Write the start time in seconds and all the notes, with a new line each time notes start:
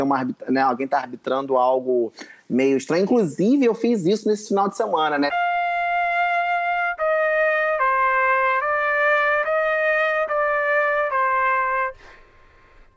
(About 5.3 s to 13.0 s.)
5.30 F5
6.98 D#5
7.79 C5
8.61 D5
9.44 D#5
10.28 D5
11.10 C5